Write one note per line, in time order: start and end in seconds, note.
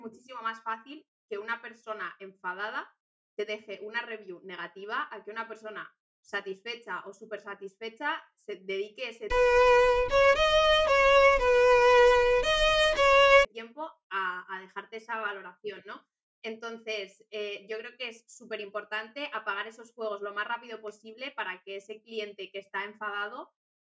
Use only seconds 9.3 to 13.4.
9.30 10.08 B4
10.09 10.35 C#5
10.35 10.87 D#5
10.87 11.38 C#5
11.38 12.42 B4
12.42 12.95 D#5
12.96 13.45 C#5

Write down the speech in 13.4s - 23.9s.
tiempo a, a, dejarte esa valoración, ¿no? Entonces, eh, yo creo que es súper importante apagar esos fuegos lo más rápido posible para que ese cliente que está enfadado